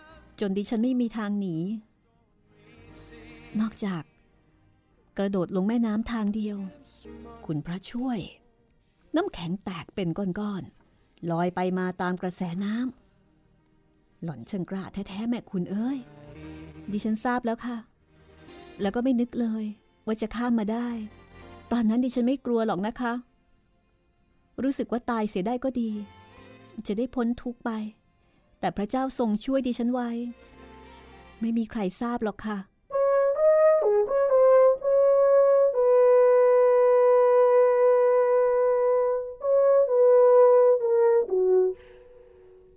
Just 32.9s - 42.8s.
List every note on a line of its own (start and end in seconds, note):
32.90 33.35 C#5
33.35 33.82 D#5
33.82 34.06 G#4
34.07 34.29 C#5
34.29 34.77 C5
34.81 35.73 C#5
35.73 39.39 B4
39.40 39.87 C#5
39.87 40.80 B4
40.80 41.27 A#4
41.28 41.75 F#4